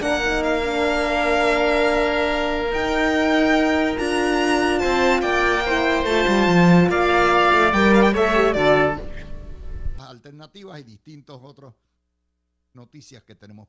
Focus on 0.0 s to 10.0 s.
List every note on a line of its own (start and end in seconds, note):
0.00 2.71 A#3
0.00 0.21 D4
0.00 4.79 A#4
0.00 0.43 F#5
0.23 0.63 D#4
0.43 2.72 F5
0.63 2.70 D4
2.70 3.95 D#4
2.70 3.96 D#4
2.70 3.98 G5
3.96 4.82 D4
3.96 5.63 F4
3.96 4.79 A#5
4.79 5.22 C4
4.79 5.21 C5
4.79 5.20 A5
5.21 6.03 A#3
5.21 5.63 D5
5.21 6.04 G5
5.65 6.06 E4
5.65 6.90 C5
6.03 6.24 A3
6.03 7.73 F4
6.03 6.88 A5
6.27 6.47 G3
6.47 6.88 F3
6.88 7.51 A#3
6.88 8.12 D5
6.88 7.72 F5
7.52 7.72 A3
7.72 8.14 G3
7.72 8.14 A#4
7.72 7.93 G5
7.93 8.02 F5
8.02 8.12 G5
8.12 8.55 A3
8.12 8.34 A4
8.12 8.54 C#5
8.12 8.53 E5
8.34 8.53 G4
8.53 8.97 D3
8.53 8.95 F#4
8.53 8.99 A4
8.53 8.94 D5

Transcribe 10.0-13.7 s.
alternativas y distintos otros noticias que tenemos